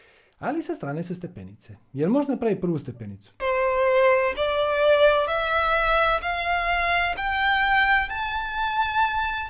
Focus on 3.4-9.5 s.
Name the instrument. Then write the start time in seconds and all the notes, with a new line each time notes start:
violin
3.40 C5
4.36 D5
5.27 E5
6.21 F5
7.17 G5
8.09 A5